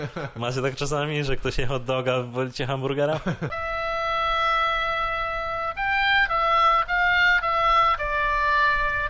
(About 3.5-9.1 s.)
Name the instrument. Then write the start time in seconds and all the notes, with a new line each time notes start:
oboe
3.50 E5
5.76 G5
6.29 E5
6.87 F5
7.42 E5
7.98 D5